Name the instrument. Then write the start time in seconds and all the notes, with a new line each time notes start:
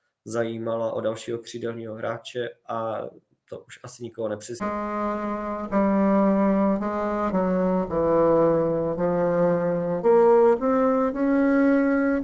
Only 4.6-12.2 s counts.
bassoon
4.60 G#3
5.70 G3
6.79 G#3
7.31 F#3
7.89 E3
8.96 F3
10.02 A#3
10.60 C4
11.13 C#4